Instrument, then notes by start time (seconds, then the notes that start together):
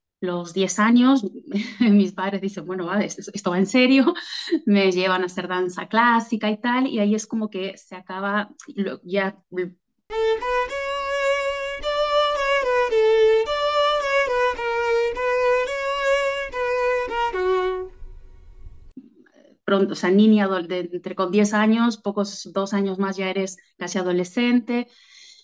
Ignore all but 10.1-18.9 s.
violin
10.10 A4
10.40 B4
10.69 C#5
11.82 D5
12.36 C#5
12.63 B4
12.90 A4
13.46 D5
14.00 C#5
14.27 B4
14.56 A#4
15.15 B4
15.66 C#5
16.52 B4
17.08 A#4
17.33 F#4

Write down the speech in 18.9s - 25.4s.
pronto, o sea, niña de, entre con 10 años, pocos dos años más ya eres casi adolescente.